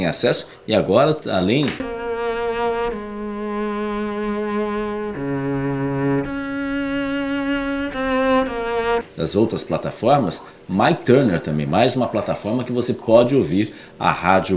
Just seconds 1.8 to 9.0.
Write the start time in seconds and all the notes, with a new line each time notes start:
1.80 A#3
2.92 G#3
5.15 C#3
6.24 C#4
7.93 C4
8.46 A#3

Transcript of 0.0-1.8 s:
acesso. E agora, além